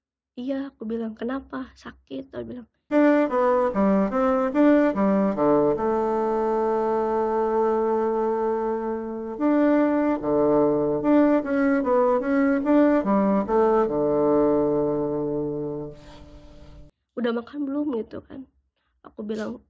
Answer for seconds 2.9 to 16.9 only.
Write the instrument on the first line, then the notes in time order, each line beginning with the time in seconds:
bassoon
2.91 D4
3.29 B3
3.74 G3
4.10 C4
4.53 D4
4.94 G3
5.35 D3
5.76 A3
9.37 D4
10.21 D3
11.02 D4
11.43 C#4
11.83 B3
12.19 C#4
12.64 D4
13.04 G3
13.46 A3
13.87 D3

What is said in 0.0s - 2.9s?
Iya aku bilang kenapa? Sakit. Aku bilang